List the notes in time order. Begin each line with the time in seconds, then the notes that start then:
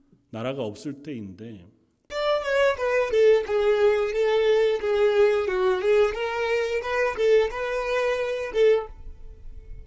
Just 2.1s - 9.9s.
2.10 D5
2.43 C#5
2.77 B4
3.11 A4
3.46 G#4
4.12 A4
4.81 G#4
5.47 F#4
5.81 G#4
6.14 A#4
6.82 B4
7.16 A4
7.51 B4
8.53 A4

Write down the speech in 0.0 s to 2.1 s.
나라가 없을 때인데